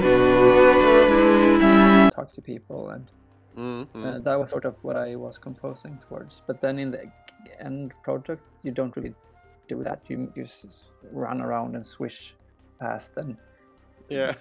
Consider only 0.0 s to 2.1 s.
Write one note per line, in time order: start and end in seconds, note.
0.00 0.53 B2
0.00 1.60 D4
0.00 1.08 F#4
0.00 1.58 B4
0.53 0.79 B3
0.81 1.07 A3
1.07 1.59 G#3
1.07 2.10 E4
1.60 2.10 G3
1.60 2.10 C#4
1.60 2.10 E5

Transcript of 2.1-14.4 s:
talk to people, and Mm, mm. uh, that was sort of what I was composing towards. But then in the end project, you don't really do that. You you just run around and swish past and yeah.